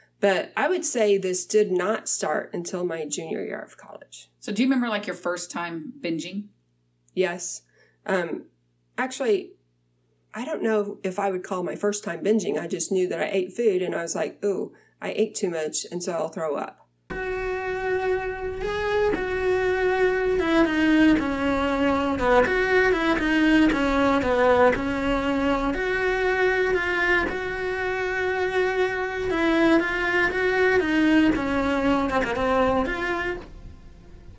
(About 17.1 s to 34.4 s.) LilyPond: \new Staff \with { instrumentName = "cello" } { \time 4/4 \tempo 4 = 118 fis'2. gis'4 | fis'2~ fis'8 e'8 dis'4 | cis'2 b8 fis'4 e'8 | dis'4 cis'4 b4 cis'4~ |
cis'4 fis'2 f'4 | fis'1 | e'4 f'4 fis'4 dis'4 | cis'4. c'16 ais16 c'4 f'4 | }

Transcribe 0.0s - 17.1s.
but I would say this did not start until my junior year of college. So do you remember like your first time binging? Yes. Um, actually, I don't know if I would call my first time binging. I just knew that I ate food and I was like, ooh, I ate too much and so I'll throw up.